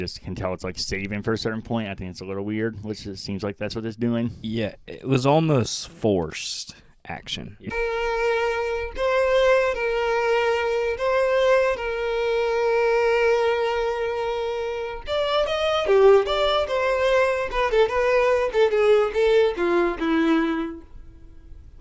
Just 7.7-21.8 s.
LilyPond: \new Staff \with { instrumentName = "violin" } { \time 4/4 \tempo 4 = 147 ais'2. c''4~ | c''4 ais'2. | c''2 ais'2~ | ais'1~ |
ais'2 d''4 dis''4 | g'4 d''4 c''2 | b'8 a'8 b'4. a'8 gis'4 | a'4 f'4 e'2 | }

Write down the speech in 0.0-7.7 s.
just can tell it's like saving for a certain point, I think it's a little weird. Which it seems like that's what it's doing. Yeah, it was almost forced action. Yeah.